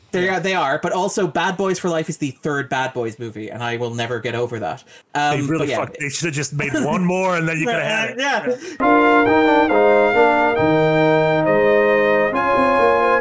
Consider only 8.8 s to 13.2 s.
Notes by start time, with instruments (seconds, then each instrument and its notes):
8.80 tuba D4, trombone F4, horn A#4, trumpet F5
9.25 tuba D#4, trombone D#4, trumpet G5
9.45 trombone D4
9.68 tuba G#3, trombone D#4, horn C5, trumpet F5
10.13 tuba A#3, trombone D4, horn A#4
10.55 tuba D#3, trombone D#4, trumpet G5
11.43 tuba G#3, horn C5, trumpet D#5
12.31 tuba C#4, trombone F4, horn C#5, trumpet G#5
12.55 tuba C4
12.79 tuba A#3
13.01 horn C5